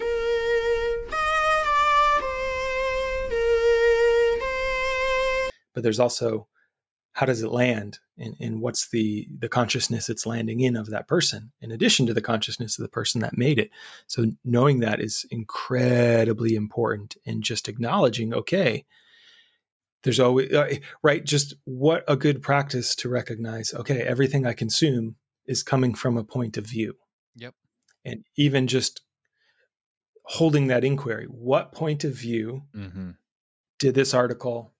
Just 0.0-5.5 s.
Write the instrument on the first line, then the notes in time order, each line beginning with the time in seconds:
viola
0.00 A#4
1.11 D#5
1.64 D5
2.20 C5
3.30 A#4
4.40 C5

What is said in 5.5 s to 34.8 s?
but there's also how does it land and, and what's the the consciousness it's landing in of that person in addition to the consciousness of the person that made it so knowing that is incredibly important and just acknowledging okay there's always uh, right just what a good practice to recognize okay everything i consume is coming from a point of view Yep. and even just holding that inquiry. What point of view Mm-hmm. did this article,